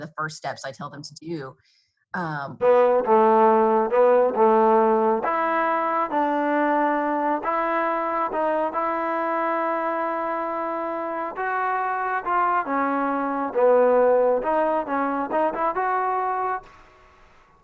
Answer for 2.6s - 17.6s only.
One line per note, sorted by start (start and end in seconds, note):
2.60 3.04 B3
3.05 3.90 A3
3.90 4.34 B3
4.35 5.22 A3
5.24 6.10 E4
6.10 7.42 D4
7.43 8.31 E4
8.32 8.72 D#4
8.72 11.35 E4
11.36 12.23 F#4
12.25 12.65 F4
12.65 13.53 C#4
13.54 14.41 B3
14.42 14.86 D#4
14.86 15.30 C#4
15.31 15.53 D#4
15.54 15.75 E4
15.75 16.63 F#4